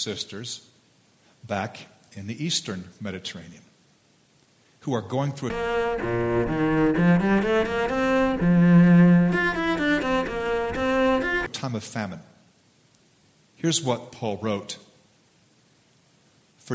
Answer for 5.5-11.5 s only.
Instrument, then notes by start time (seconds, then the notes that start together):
cello
5.50 A#3
6.01 A#2
6.46 D#3
6.97 F3
7.20 G3
7.42 A3
7.65 A#3
7.89 C4
8.40 F3
9.32 F4
9.55 E4
9.78 D4
10.02 C4
10.27 A#3
10.75 C4
11.21 F4